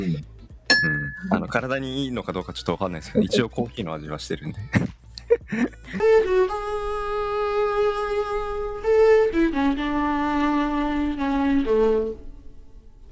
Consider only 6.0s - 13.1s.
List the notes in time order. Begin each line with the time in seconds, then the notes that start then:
6.00 A4
6.24 F#4
6.48 G#4
8.83 A4
9.33 E4
9.52 C#4
9.76 D4
11.17 C#4
11.65 A3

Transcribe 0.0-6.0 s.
うん、あの体にいいのかどうかちょっとわかんないですけど一応コーヒーの味はしてるんで